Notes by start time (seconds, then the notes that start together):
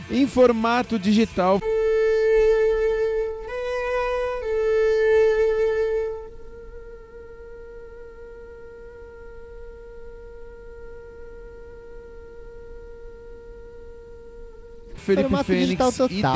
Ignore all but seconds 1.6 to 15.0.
1.61 A4
3.47 B4
4.42 A4
6.27 A#4